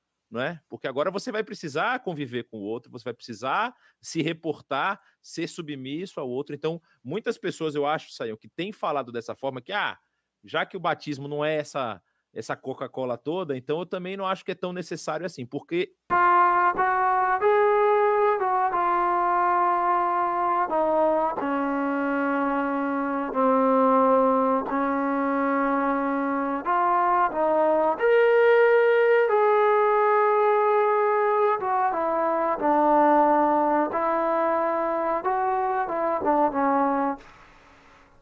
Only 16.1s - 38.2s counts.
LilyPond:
\new Staff \with { instrumentName = "trombone" } { \time 4/4 \tempo 4 = 91 f'4 fis'4 gis'4. fis'8 | f'2. dis'4 | cis'2. c'4~ | c'4 cis'2. |
f'4 dis'4 ais'2 | gis'2.~ gis'8 fis'8 | e'4 d'2 e'4~ | e'4 fis'4 e'8 d'8 cis'4 | }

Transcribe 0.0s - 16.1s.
não é? Porque agora você vai precisar conviver com o outro, você vai precisar se reportar, ser submisso ao outro. Então, muitas pessoas, eu acho, Saiu, que têm falado dessa forma que, ah, já que o batismo não é essa essa Coca-Cola toda, então eu também não acho que é tão necessário assim, porque